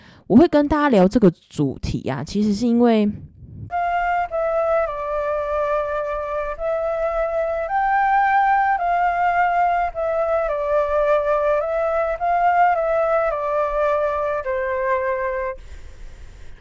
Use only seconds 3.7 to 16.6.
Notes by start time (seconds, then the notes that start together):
3.70 F5
4.30 E5
4.86 D5
6.57 E5
7.68 G5
8.77 F5
9.94 E5
10.48 D5
11.60 E5
12.19 F5
12.75 E5
13.30 D5
14.44 C5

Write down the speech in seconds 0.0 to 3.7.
我会跟大家聊这个主题啊，其实是因为，